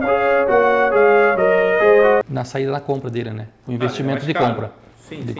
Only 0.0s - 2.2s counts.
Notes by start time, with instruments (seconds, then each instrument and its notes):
0.00 tuba C#4, horn C#5, trumpet F5
0.07 trombone G#4
0.47 tuba A#3, trombone F#4, trumpet F#5
0.91 tuba G#3, trombone G#4, trumpet F5
1.35 tuba F#3, trombone A#4, trumpet D#5
1.79 tuba G#3, trombone G#4, horn C5
2.02 trombone F#4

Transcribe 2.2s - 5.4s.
Na saída da compra dele, né? O investimento mais de caro. compra. Sim, de sim.